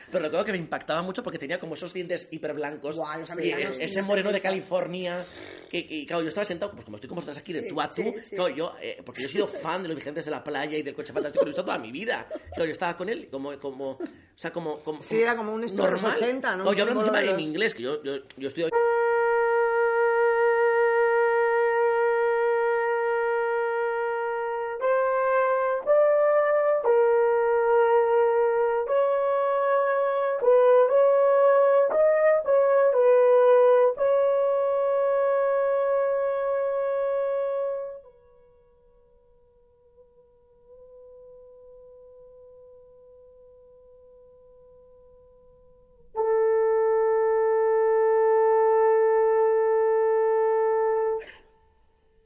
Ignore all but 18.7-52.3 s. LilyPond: \new Staff \with { instrumentName = "horn" } { \time 4/4 \tempo 4 = 59 ais'1~ | ais'2 c''4 d''4 | ais'2 cis''4. b'8 | cis''4 dis''8 cis''8 b'4 cis''4~ |
cis''2. b'4~ | b'1~ | b'2. a'4~ | a'1 | }